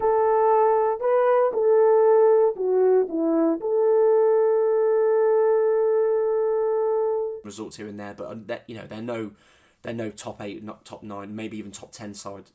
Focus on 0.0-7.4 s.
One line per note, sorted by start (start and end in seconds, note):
0.00 1.00 A4
1.00 1.51 B4
1.53 2.55 A4
2.56 3.07 F#4
3.08 3.60 E4
3.60 7.44 A4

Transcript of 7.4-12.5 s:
results here and there, but uh, you know they're no they're no top eight, not top nine, maybe even top ten side.